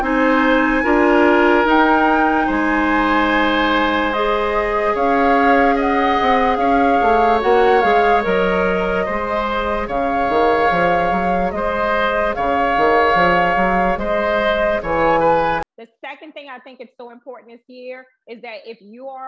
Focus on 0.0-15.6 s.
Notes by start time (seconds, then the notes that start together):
0.00 C4 D#4 C5 G#5
0.83 D4 F4 A#4
1.65 D#4 G5
2.46 G#3 C5 G#5
4.12 G#4 D#5
4.94 C#4 C#5 F5
5.75 D#5 F#5
6.21 C4
6.56 C#4 C#5 F5
7.02 A3
7.40 A#3 F#4 F#5
7.80 G#3 G#4 F5
8.23 F#3 A#4 D#5
9.05 G#3 G#4 C5
9.87 C#3 C#5 F5
10.29 D#3
10.70 F3
11.11 F#3
11.51 G#3 C5 D#5
12.34 C#3 C#5 F5
12.77 D#3
13.14 F3
13.56 F#3
13.96 G#3 C5 D#5
14.82 E3 C#5 G#5
15.19 B4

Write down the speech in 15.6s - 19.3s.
The second thing I think is so important this year is that if you are